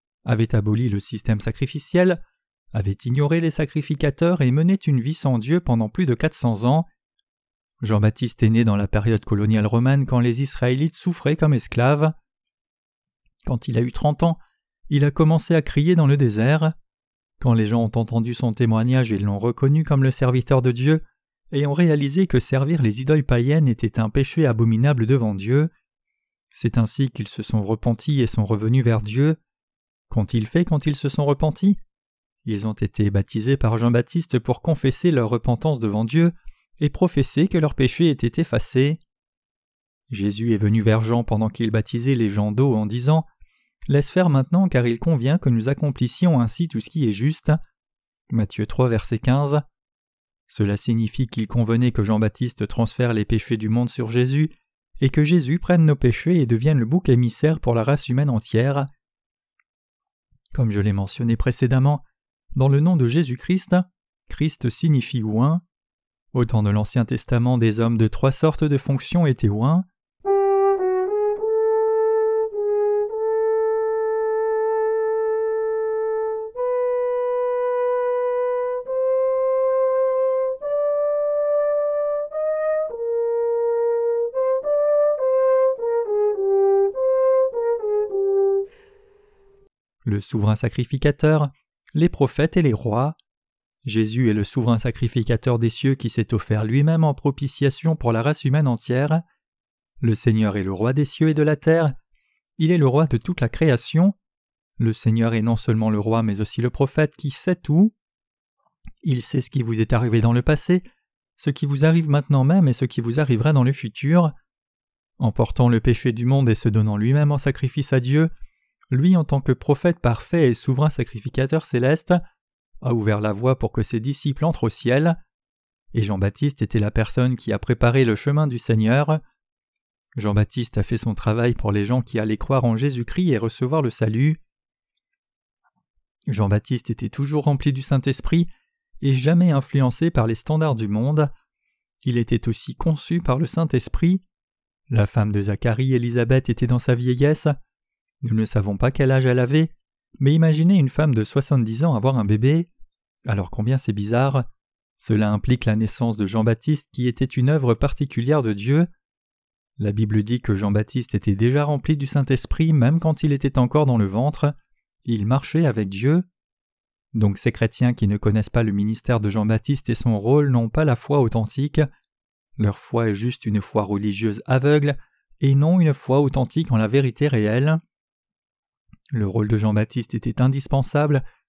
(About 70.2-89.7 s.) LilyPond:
\new Staff \with { instrumentName = "horn" } { \time 4/4 \tempo 4 = 104 g'4 fis'8 gis'8 a'2 | gis'4 a'2.~ | a'2. b'4~ | b'2. c''4~ |
c''2 d''2~ | d''4 dis''4 ais'2~ | ais'8 c''8 d''4 c''4 ais'8 gis'8 | g'4 c''4 ais'8 gis'8 g'4 | }